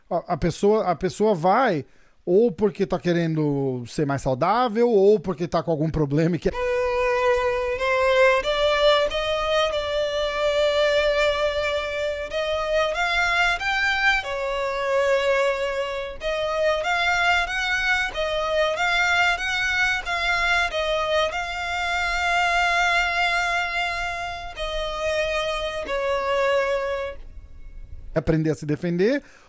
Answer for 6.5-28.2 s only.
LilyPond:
\new Staff \with { instrumentName = "violin" } { \time 4/4 \tempo 4 = 93 b'2 c''4 d''4 | dis''4 d''2.~ | d''4 dis''4 f''4 g''4 | cis''2. dis''4 |
f''4 fis''4 dis''4 f''4 | fis''4 f''4 dis''4 f''4~ | f''1 | dis''2 cis''2 | }